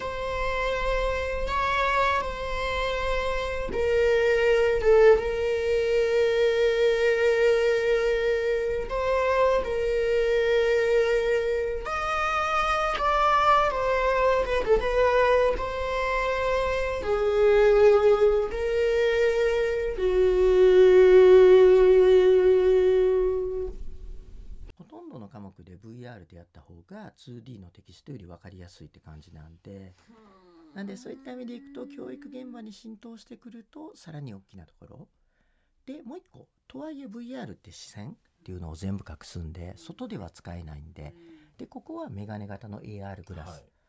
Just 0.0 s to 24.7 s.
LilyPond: \new Staff \with { instrumentName = "viola" } { \time 4/4 \tempo 4 = 81 c''2 cis''4 c''4~ | c''4 ais'4. a'8 ais'4~ | ais'1 | c''4 ais'2. |
dis''4. d''4 c''4 b'16 a'16 | b'4 c''2 gis'4~ | gis'4 ais'2 fis'4~ | fis'1 | }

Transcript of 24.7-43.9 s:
ほとんどの科目で VR でやった方が 2D のテキストより分かりやすいって感じなんで なんでそういった意味でいくと教育現場に浸透してくるとさらに大きなところ でもう一個とはいえ VR って視線っていうのを全部隠すんで外では使えないんで でここはメガネ型の AR グラスはい。っ